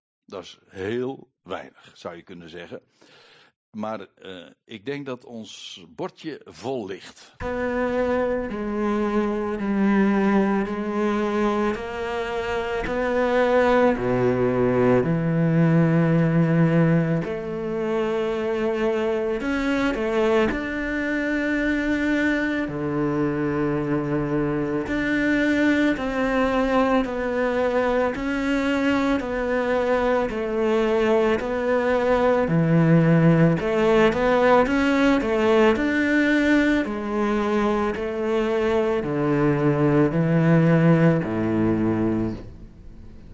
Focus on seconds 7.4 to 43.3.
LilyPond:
\new Staff \with { instrumentName = "cello" } { \time 4/4 \tempo 4 = 55 b4 gis4 g4 gis4 | ais4 b4 b,4 e4~ | e4 a2 cis'8 a8 | d'2 d2 |
d'4 c'4 b4 cis'4 | b4 a4 b4 e4 | a8 b8 cis'8 a8 d'4 gis4 | a4 d4 e4 a,4 | }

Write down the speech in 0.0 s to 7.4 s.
Dat is heel weinig, zou je kunnen zeggen. Maar uh, ik denk dat ons bordje vol ligt.